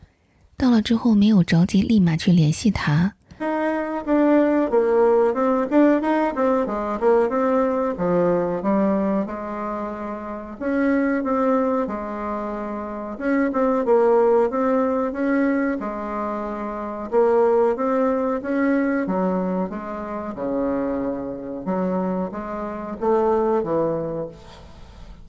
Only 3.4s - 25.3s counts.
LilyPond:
\new Staff \with { instrumentName = "bassoon" } { \time 4/4 \tempo 4 = 92 dis'4 d'4 ais4 c'8 d'8 | dis'8 c'8 gis8 ais8 c'4 f4 | g4 gis2 cis'4 | c'4 gis2 cis'8 c'8 |
ais4 c'4 cis'4 gis4~ | gis4 ais4 c'4 cis'4 | fis4 gis4 cis2 | fis4 gis4 a4 e4 | }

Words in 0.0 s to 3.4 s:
到了之后没有着急，立马去联系他，